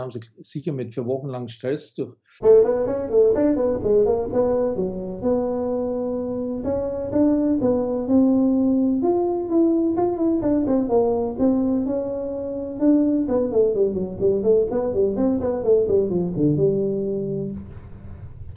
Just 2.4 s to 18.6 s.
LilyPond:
\new Staff \with { instrumentName = "tuba" } { \time 4/4 \tempo 4 = 127 a8 b8 cis'8 a8 d'8 b8 gis8 ais8 | b4 fis4 b2~ | b4 cis'4 d'4 b4 | c'2 f'4 e'4 |
f'8 e'8 d'8 c'8 ais4 c'4 | cis'2 d'4 b8 a8 | g8 fis8 g8 a8 b8 g8 c'8 b8 | a8 g8 f8 d8 g2 | }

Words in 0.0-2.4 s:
haben sie sicher mit für Wochen lang Stress durch.